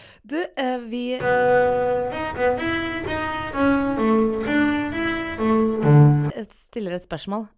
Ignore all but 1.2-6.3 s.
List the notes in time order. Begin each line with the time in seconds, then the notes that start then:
1.20 B3
2.12 D#4
2.35 B3
2.57 E4
3.06 D#4
3.53 C#4
3.97 A3
4.46 D4
4.92 E4
5.38 A3
5.83 D3